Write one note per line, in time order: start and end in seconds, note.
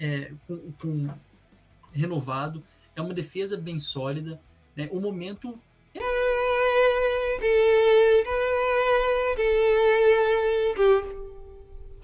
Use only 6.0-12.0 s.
6.00 7.39 B4
7.41 8.24 A4
8.25 9.36 B4
9.36 10.75 A4
10.76 11.04 G4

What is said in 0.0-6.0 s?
é, com, com, renovado, é uma defesa bem sólida, né? O momento é